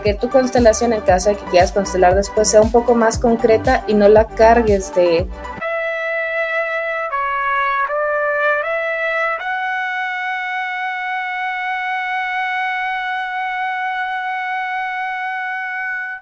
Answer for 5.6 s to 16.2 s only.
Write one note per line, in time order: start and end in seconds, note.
5.60 7.10 E5
7.10 7.86 C#5
7.88 8.63 D5
8.63 9.39 E5
9.39 16.22 F#5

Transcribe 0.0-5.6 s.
que tu constelación en caso de que quieras constelar después sea un poco más concreta y no la cargues de,